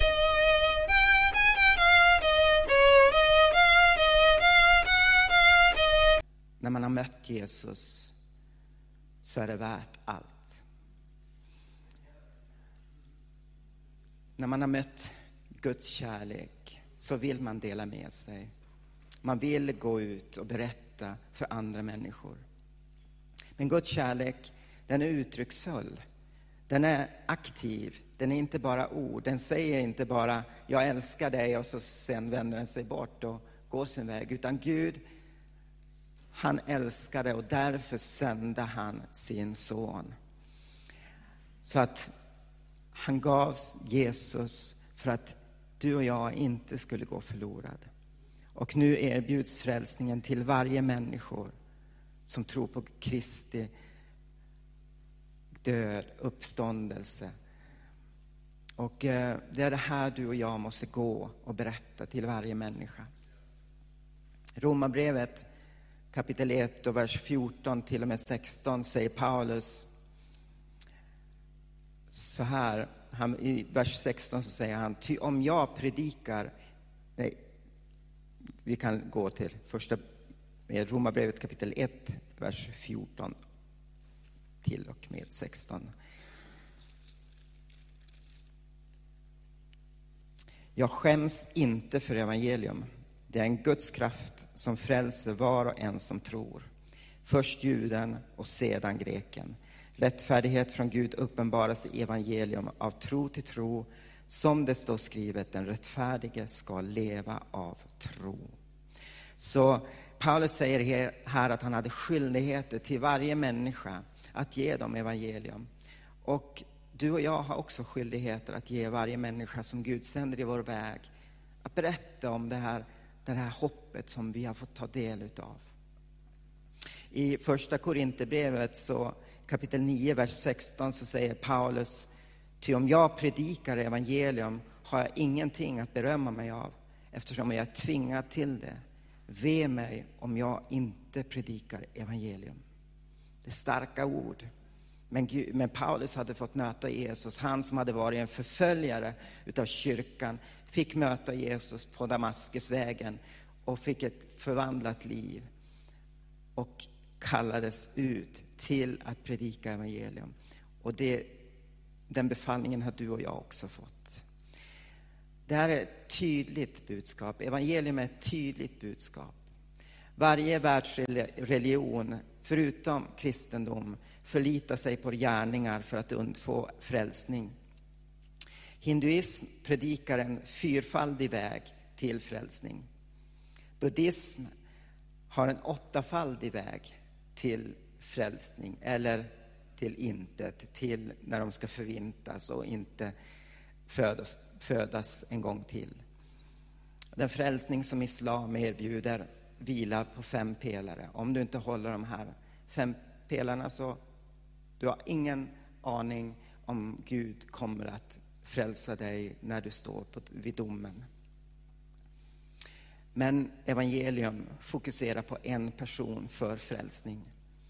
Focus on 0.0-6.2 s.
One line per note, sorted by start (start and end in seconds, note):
0.00 0.87 D#5
0.87 1.31 G5
1.34 1.55 G#5
1.55 1.76 G5
1.76 2.21 F5
2.21 2.65 D#5
2.68 3.11 C#5
3.11 3.53 D#5
3.53 3.96 F5
3.96 4.40 D#5
4.40 4.84 F5
4.85 5.29 F#5
5.29 5.73 F5
5.76 6.20 D#5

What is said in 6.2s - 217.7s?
när man har mött Jesus så är det värt allt. När man har mött Guds kärlek så vill man dela med sig. Man vill gå ut och berätta för andra människor. Men Guds kärlek, den är uttrycksfull. Den är aktiv. Den är inte bara ord. Den säger inte bara jag älskar dig och så sen vänder den sig bort och går sin väg. Utan Gud, han älskade och därför sände han sin son. Så att han gavs Jesus för att du och jag inte skulle gå förlorad. Och nu erbjuds frälsningen till varje människa som tror på Kristi död, uppståndelse. Och eh, det är det här du och jag måste gå och berätta till varje människa. Romarbrevet kapitel 1 och vers 14 till och med 16 säger Paulus så här, han, i vers 16 så säger han, ty om jag predikar, nej, vi kan gå till första eh, Romarbrevet kapitel 1, vers 14 till och med 16. Jag skäms inte för evangelium. Det är en Guds kraft som frälser var och en som tror. Först juden och sedan greken. Rättfärdighet från Gud uppenbaras i evangelium av tro till tro. Som det står skrivet, den rättfärdige ska leva av tro. Så Paulus säger här att han hade skyldigheter till varje människa att ge dem evangelium. Och du och jag har också skyldigheter att ge varje människa som Gud sänder i vår väg, att berätta om det här, det här hoppet som vi har fått ta del utav. I första Korinthierbrevet så kapitel 9, vers 16 så säger Paulus, ty om jag predikar evangelium har jag ingenting att berömma mig av eftersom jag är tvingad till det. Ve mig om jag inte predikar evangelium. Det är starka ord. Men, Gud, men, Paulus hade fått möta Jesus. Han som hade varit en förföljare utav kyrkan fick möta Jesus på Damaskusvägen och fick ett förvandlat liv och kallades ut till att predika evangelium. Och det, den befallningen har du och jag också fått. Det här är ett tydligt budskap. Evangelium är ett tydligt budskap. Varje världsreligion, förutom kristendom, förlitar sig på gärningar för att undfå frälsning. Hinduism predikar en fyrfaldig väg till frälsning. Buddhism har en åttafaldig väg till frälsning, eller till intet, till när de ska förvintas och inte födas, födas en gång till. Den frälsning som islam erbjuder vilar på fem pelare. Om du inte håller de här fem pelarna så du har ingen aning om Gud kommer att frälsa dig när du står på, vid domen. Men evangelium fokuserar på en person för frälsning.